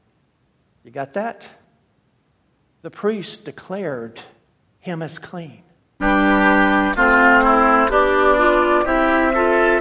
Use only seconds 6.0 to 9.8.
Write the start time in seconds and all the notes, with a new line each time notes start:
6.00 G3 D4 G4 B4
6.95 A3 C4 F4 C5
7.43 E4
7.88 B3 D4 G4 D5
8.37 F4
8.84 C4 E4 G4 E5
9.34 F4 A4